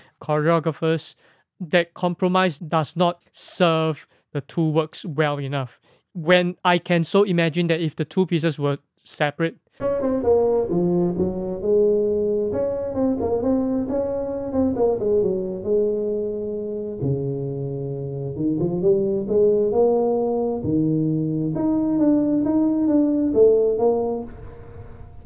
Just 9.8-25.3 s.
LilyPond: \new Staff \with { instrumentName = "tuba" } { \time 4/4 \tempo 4 = 133 cis'8 c'8 ais4 f4 fis4 | gis2 cis'4 c'8 ais8 | c'4 cis'4. c'8 ais8 gis8 | fis4 gis2. |
cis2. dis8 f8 | g4 gis4 ais2 | dis2 dis'4 d'4 | dis'4 d'4 a4 ais4 | }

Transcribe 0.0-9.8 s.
choreographers, that compromise does not serve the two works well enough. When I can so imagine that if the two pieces were separate,